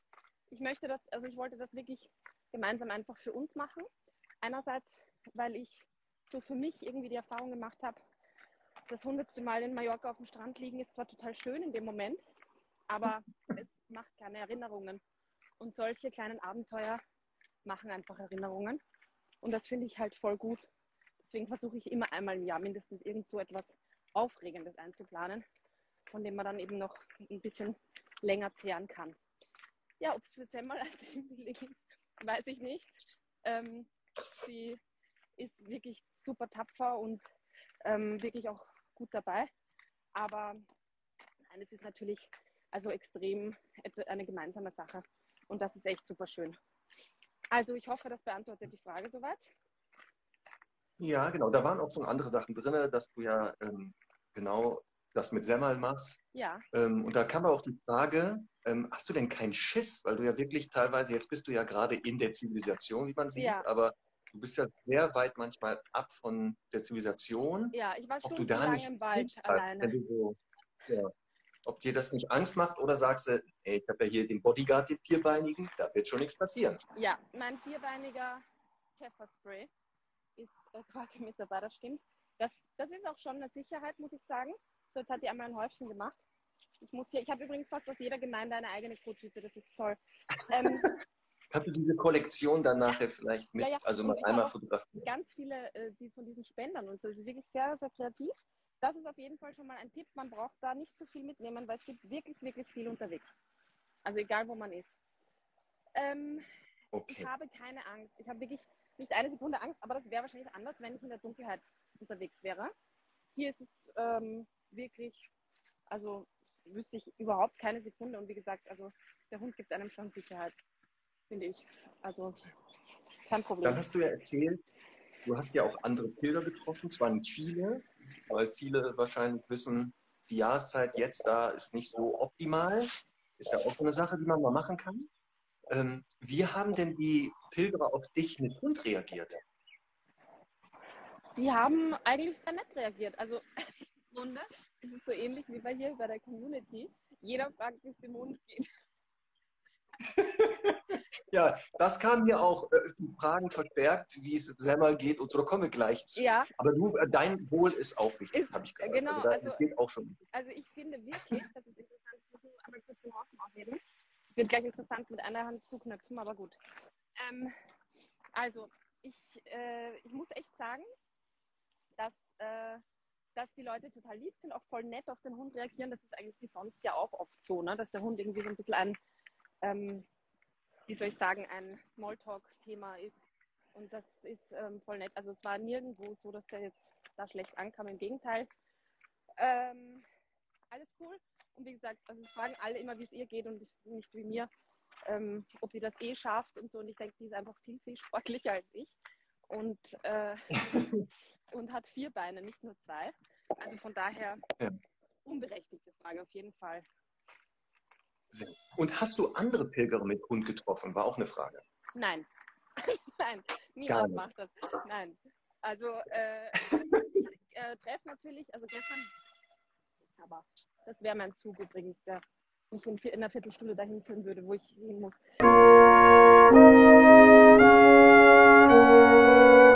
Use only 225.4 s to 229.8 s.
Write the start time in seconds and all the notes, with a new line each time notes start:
225.40 A#3 F4 A#4 C#5
226.49 C4 D#4 D#5
227.06 G#4
227.58 C#4 F5
228.68 A#3 A#4 F#5
229.23 B4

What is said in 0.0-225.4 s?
ich möchte das, also ich wollte das wirklich gemeinsam einfach für uns machen. Einerseits, weil ich so für mich irgendwie die Erfahrung gemacht habe, das hundertste Mal in Mallorca auf dem Strand liegen ist zwar total schön in dem Moment, aber es macht keine Erinnerungen. Und solche kleinen Abenteuer machen einfach Erinnerungen. Und das finde ich halt voll gut. Deswegen versuche ich immer einmal im Jahr mindestens irgend so etwas Aufregendes einzuplanen, von dem man dann eben noch ein bisschen länger zehren kann. Ja, ob es für Semmel ein Teambuilding ist, weiß ich nicht. Ähm, sie ist wirklich super tapfer und ähm, wirklich auch gut dabei. Aber nein, es ist natürlich also extrem eine gemeinsame Sache. Und das ist echt super schön. Also ich hoffe, das beantwortet die Frage soweit. Ja, genau. Da waren auch schon andere Sachen drin, dass du ja ähm, genau das mit Semmel machst. Ja. Ähm, und da kam auch die Frage, ähm, hast du denn keinen Schiss? Weil du ja wirklich teilweise, jetzt bist du ja gerade in der Zivilisation, wie man sieht, ja. aber du bist ja sehr weit manchmal ab von der Zivilisation. Ja, ich war stundenlang im Wald alleine. So, ja ob dir das nicht Angst macht oder sagst du, ey, ich habe ja hier den Bodyguard, den Vierbeinigen, da wird schon nichts passieren. Ja, mein vierbeiniger Pfefferspray ist äh, quasi mit dabei, das stimmt. Das, das ist auch schon eine Sicherheit, muss ich sagen. So, jetzt hat die einmal ein Häufchen gemacht. Ich muss hier, ich habe übrigens fast aus jeder Gemeinde eine eigene Kotüte, das ist toll. Ähm, Kannst du diese Kollektion dann nachher vielleicht mit, ja, ja. also mal einmal fotografieren? Ganz viele, äh, die von diesen Spendern und so, das ist wirklich sehr, sehr kreativ das ist auf jeden Fall schon mal ein Tipp. Man braucht da nicht zu viel mitnehmen, weil es gibt wirklich, wirklich viel unterwegs. Also egal, wo man ist. Ähm, okay. Ich habe keine Angst. Ich habe wirklich nicht eine Sekunde Angst, aber das wäre wahrscheinlich anders, wenn ich in der Dunkelheit unterwegs wäre. Hier ist es ähm, wirklich, also wüsste ich überhaupt keine Sekunde. Und wie gesagt, also der Hund gibt einem schon Sicherheit, finde ich. Also kein Problem. Dann hast du ja erzählt, Du hast ja auch andere Pilger getroffen, zwar nicht viele, aber viele wahrscheinlich wissen, die Jahreszeit jetzt da ist nicht so optimal. Ist ja auch so eine Sache, die man mal machen kann. Ähm, wie haben denn die Pilger auf dich mit Hund reagiert? Die haben eigentlich sehr nett reagiert. Also im Grunde ist es so ähnlich wie bei hier bei der Community. Jeder fragt, wie es dem Hund geht. ja, das kam mir auch äh, Fragen verstärkt, wie es selber geht und so, da kommen wir gleich zu. Ja. Aber du, äh, dein Wohl ist auch wichtig, habe ich gehört. Genau, also, das geht auch schon. Also ich finde wirklich, das ist interessant, ich muss nur einmal kurz den Horten aufheben. Es wird gleich interessant mit einer Hand zuknöpfen, aber gut. Ähm, also, ich, äh, ich muss echt sagen, dass, äh, dass die Leute total lieb sind, auch voll nett auf den Hund reagieren. Das ist eigentlich wie sonst ja auch oft so, ne? dass der Hund irgendwie so ein bisschen ein ähm, wie soll ich sagen, ein Smalltalk-Thema ist. Und das ist ähm, voll nett. Also es war nirgendwo so, dass der jetzt da schlecht ankam. Im Gegenteil. Ähm, alles cool. Und wie gesagt, also es fragen alle immer, wie es ihr geht und nicht wie mir. ähm, ob die das eh schafft und so. Und ich denke, die ist einfach viel, viel sportlicher als ich und, äh, und hat vier Beine, nicht nur zwei. Also von daher ja. unberechtigte Frage auf jeden Fall. Und hast du andere Pilgerer mit Hund getroffen? War auch eine Frage. Nein. Nein, niemand macht das. Nein. Also äh, ich äh, treffe natürlich, also gestern, jetzt aber, das wäre mein Zug übrigens, der mich in, in einer Viertelstunde dahin führen würde, wo ich hin muss.